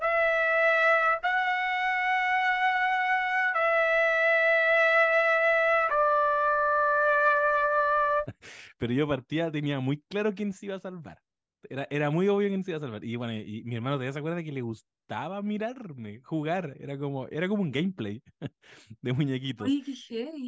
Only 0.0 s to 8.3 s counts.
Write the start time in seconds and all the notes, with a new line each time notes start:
0.00 E5
1.23 F#5
3.54 E5
5.89 D5